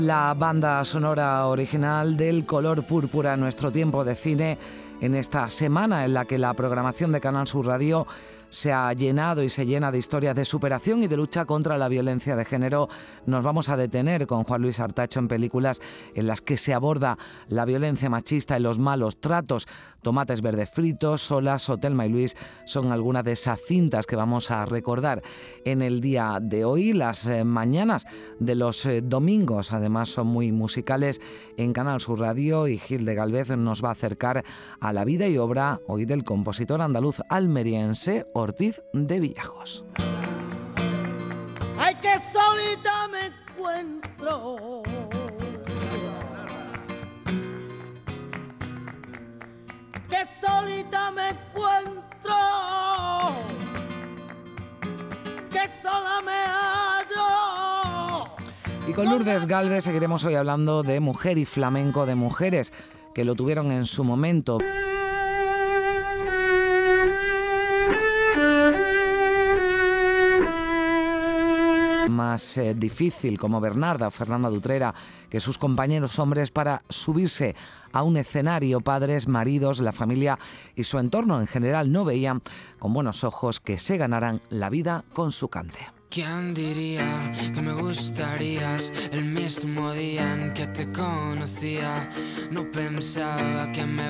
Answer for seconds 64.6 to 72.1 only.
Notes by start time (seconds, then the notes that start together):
64.60 G4
66.27 F#4
67.07 G4
67.93 A4
68.34 D4
68.73 G4
69.57 F#4
70.44 E4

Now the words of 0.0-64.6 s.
la banda sonora original del Color Púrpura, nuestro tiempo de cine, en esta semana en la que la programación de Canal Sur Radio se ha llenado y se llena de historias de superación y de lucha contra la violencia de género. Nos vamos a detener con Juan Luis Artacho en películas en las que se aborda la violencia machista y los malos tratos. Tomates verdes fritos, Solas, Hotelma y Luis son algunas de esas cintas que vamos a recordar en el día de hoy. Las eh, mañanas de los eh, domingos además son muy musicales en Canal Sur Radio y Gil de Galvez nos va a acercar a la vida y obra hoy del compositor andaluz almeriense Ortiz de Villajos. Ay, que solita me encuentro. Que solita me encuentro. Que sola me hallo. Y con Lourdes Galvez seguiremos hoy hablando de mujer y flamenco, de mujeres que lo tuvieron en su momento